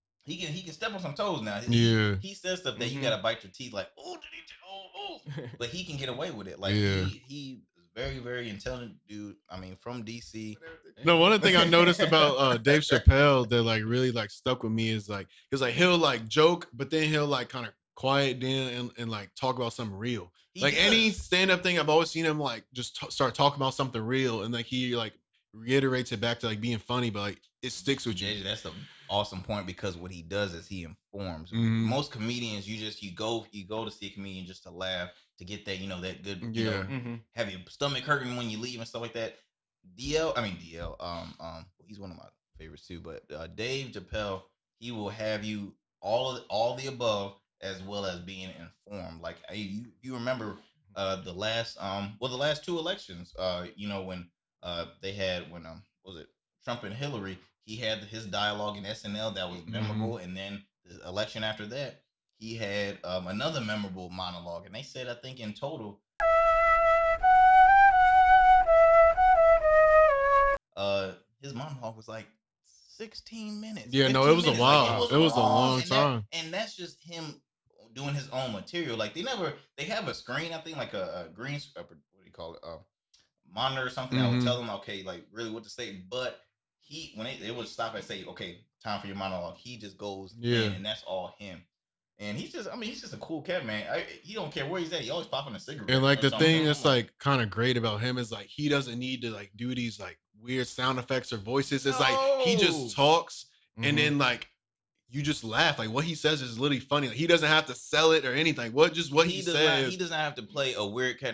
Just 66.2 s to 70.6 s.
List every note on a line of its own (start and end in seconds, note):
66.20 67.17 E5
67.21 67.67 F#5
67.67 67.91 G5
67.91 68.63 F#5
68.65 69.13 E5
69.15 69.35 F#5
69.35 69.59 E5
69.60 70.08 D#5
70.08 70.56 C#5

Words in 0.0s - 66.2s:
He can he can step on some toes now. He, Yeah. he says stuff that you Mhm. gotta bite your teeth like, oh, did he? Oh, oh but he can get away with it. Like Yeah. he he is very very intelligent dude. I mean, from DC. No, one of the thing I noticed about uh, Dave Chappelle that like really like stuck with me is like because like he'll like joke, but then he'll like kind of quiet down and, and like talk about something real. He like any does. stand up thing, I've always seen him like just t- start talking about something real, and like he like reiterates it back to like being funny, but like it sticks with you. JJ, that's an awesome point because what he does is he informs. Mhm. Most comedians, you just you go you go to see a comedian just to laugh to get that you know that good you Yeah. know hmm have your stomach hurting when you leave and stuff like that. DL, I mean DL, um, um, he's one of my favorites too. But uh, Dave Chappelle, he will have you all of all the above as well as being informed. Like I- you, you remember uh the last um well the last two elections uh you know when uh they had when um what was it Trump and Hillary he had his dialogue in SNL that was Mhm. memorable and then the election after that he had um another memorable monologue and they said I think in total